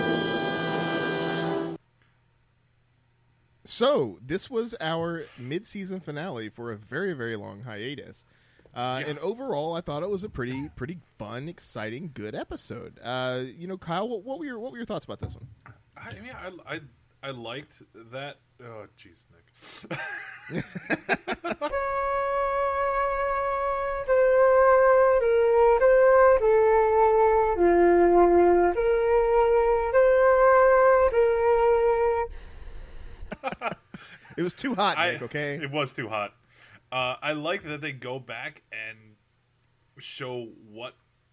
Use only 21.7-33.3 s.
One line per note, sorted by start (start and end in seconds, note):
21.70 24.05 C#5
24.07 25.20 C5
25.20 25.79 A#4
25.80 26.38 C5
26.40 27.56 A4
27.56 28.73 F4
28.75 29.92 A#4
29.92 31.10 C5
31.11 32.29 A#4